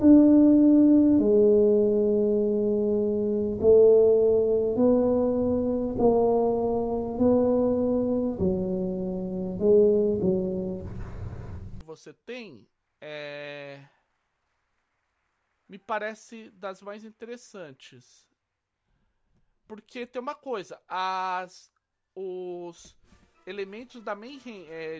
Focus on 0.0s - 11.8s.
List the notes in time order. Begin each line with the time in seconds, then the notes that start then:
0.00 D4
1.18 G#3
3.61 A3
4.76 B3
5.98 A#3
7.18 B3
8.39 F#3
9.59 G#3
10.21 F#3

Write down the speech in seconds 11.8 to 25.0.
você tem é, me parece das mais interessantes. Porque tem uma coisa, as os elementos da main hand, é,